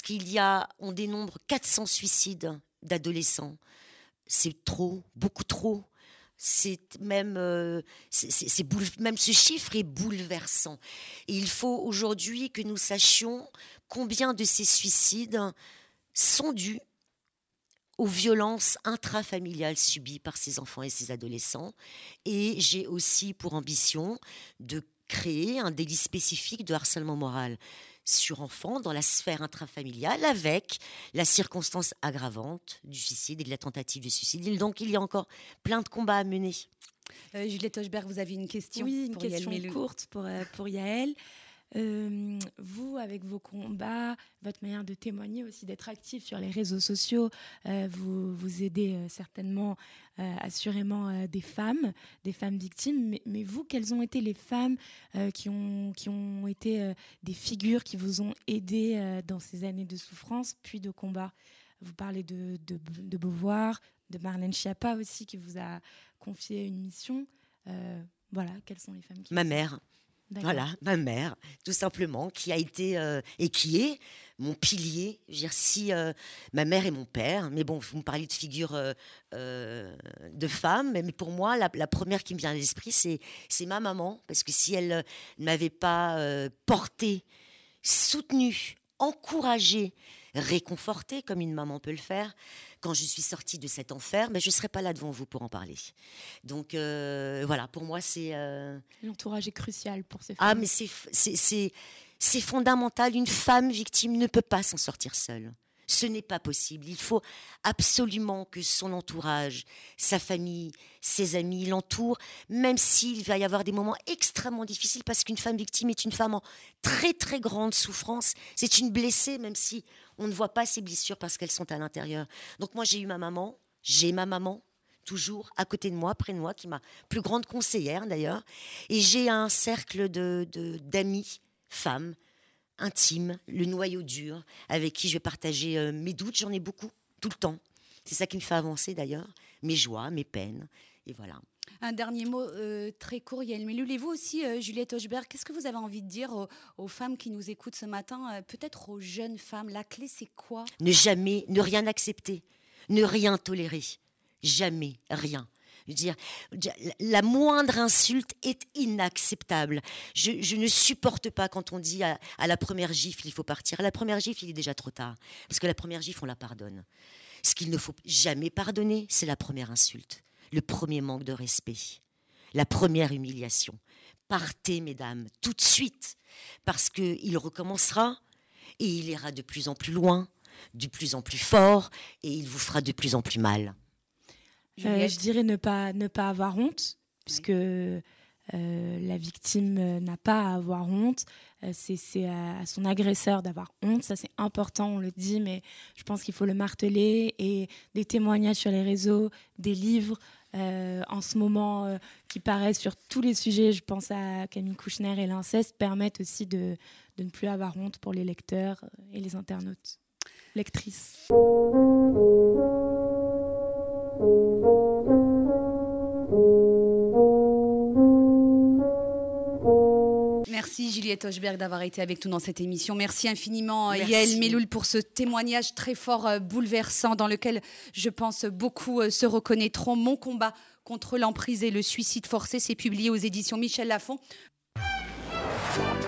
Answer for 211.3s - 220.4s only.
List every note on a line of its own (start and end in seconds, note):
211.30 211.71 A#3
211.71 212.13 C4
212.13 212.54 G#3
212.54 214.20 C#4
214.20 214.61 G#3
214.62 215.04 A#3
215.07 215.45 C4
215.45 216.28 C#4
216.30 217.12 G#3
217.12 217.94 A#3
217.94 218.77 C4
218.77 219.61 C#4
219.63 220.44 A#3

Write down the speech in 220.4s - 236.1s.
Merci Juliette Hochberg d'avoir été avec nous dans cette émission. Merci infiniment Yael Meloul pour ce témoignage très fort, euh, bouleversant, dans lequel je pense beaucoup euh, se reconnaîtront. Mon combat contre l'emprise et le suicide forcé, c'est publié aux éditions Michel Lafon.